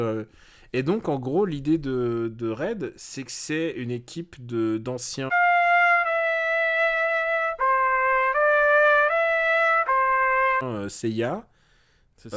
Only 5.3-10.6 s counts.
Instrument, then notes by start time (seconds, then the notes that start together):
trumpet
5.30 F5
6.05 E5
7.59 C5
8.33 D5
9.09 E5
9.87 C5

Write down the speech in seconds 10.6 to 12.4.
euh, CIA ça.